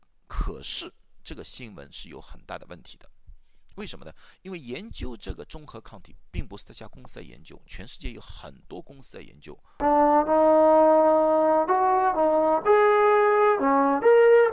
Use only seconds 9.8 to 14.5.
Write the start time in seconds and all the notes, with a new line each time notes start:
9.80 D4
10.26 D#4
11.67 F#4
12.14 D#4
12.65 G#4
13.59 C#4
14.02 A#4